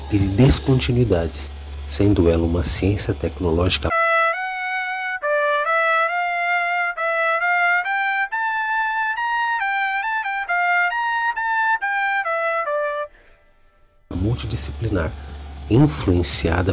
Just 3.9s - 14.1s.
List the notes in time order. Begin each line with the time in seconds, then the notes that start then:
3.90 E5
4.33 F#5
5.22 D5
5.65 E5
6.08 F5
6.96 E5
7.40 F5
7.84 G5
8.31 A5
9.16 A#5
9.60 G5
10.03 A5
10.24 G5
10.48 F5
10.90 A#5
11.35 A5
11.80 G5
12.24 E5
12.66 D5